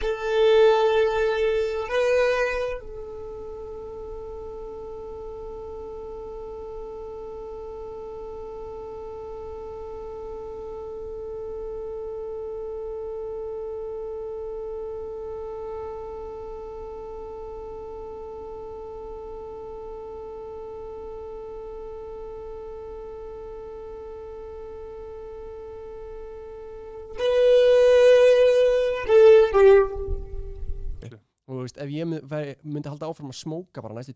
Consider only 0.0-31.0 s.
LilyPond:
\new Staff \with { instrumentName = "violin" } { \time 4/4 \tempo 4 = 64 a'2 b'4 a'4~ | a'1~ | a'1~ | a'1~ |
a'1~ | a'1~ | a'1~ | a'4 b'2 a'8 g'8 | }